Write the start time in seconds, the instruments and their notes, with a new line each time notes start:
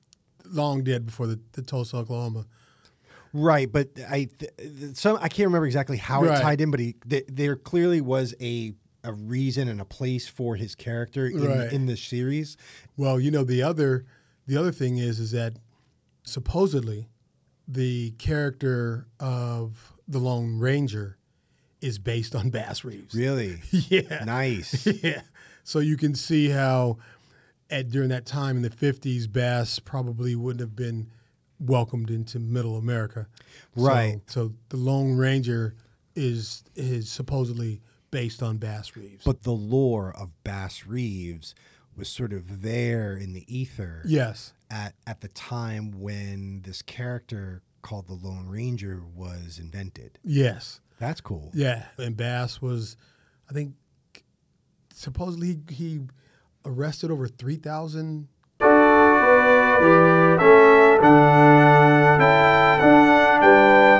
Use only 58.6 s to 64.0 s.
58.60 tuba D4, trombone F#4, horn A4, trumpet D5
59.20 tuba B3, horn B4
59.80 tuba E3, trombone G4
60.38 tuba A3, trombone C#4, horn A4, trumpet E5
61.01 tuba D3, trombone D4, trumpet F#5
62.18 tuba C#4, trombone E4, trumpet G5
62.78 trombone D4, tuba D4, trumpet F#5
63.41 tuba G3, horn B4, trumpet G5